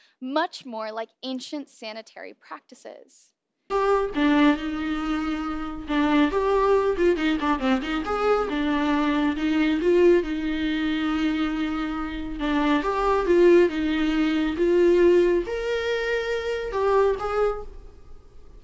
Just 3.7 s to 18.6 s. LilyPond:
\new Staff \with { instrumentName = "viola" } { \time 4/4 \tempo 4 = 138 g'4 d'4 dis'2~ | dis'4 d'4 g'4. f'8 | dis'8 d'8 c'8 dis'8 gis'4 d'4~ | d'4 dis'4 f'4 dis'4~ |
dis'1 | d'4 g'4 f'4 dis'4~ | dis'4 f'2 ais'4~ | ais'2 g'4 gis'4 | }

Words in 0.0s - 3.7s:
much more like ancient sanitary practices.